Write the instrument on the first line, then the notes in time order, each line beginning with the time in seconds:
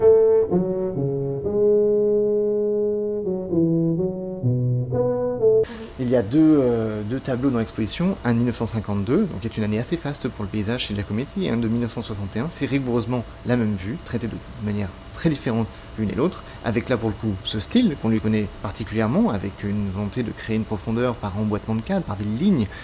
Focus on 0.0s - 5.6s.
tuba
0.00 A3
0.50 F#3
0.95 C#3
1.44 G#3
3.24 F#3
3.50 E3
3.96 F#3
4.42 B2
4.92 B3
5.39 A3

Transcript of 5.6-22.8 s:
Il y a deux, deux tableaux dans l'exposition, un de 1952, donc qui est une année assez faste pour le paysage chez Giacometti, et un de 1961. C'est rigoureusement la même vue, traitée de manière très différente l'une et l'autre, avec là pour le coup ce style qu'on lui connaît particulièrement, avec une volonté de créer une profondeur par emboîtement de cadre, par des lignes.